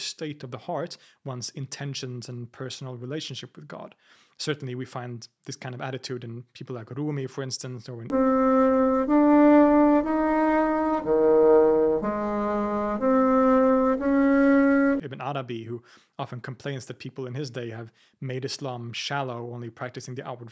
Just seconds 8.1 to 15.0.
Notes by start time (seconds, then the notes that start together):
8.10 C4
9.07 D4
10.03 D#4
11.04 D#3
12.01 G#3
12.99 C4
13.98 C#4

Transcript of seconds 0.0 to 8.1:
state of the heart, one's intentions and personal relationship with God. Certainly, we find this kind of attitude in people like Rumi, for instance, or in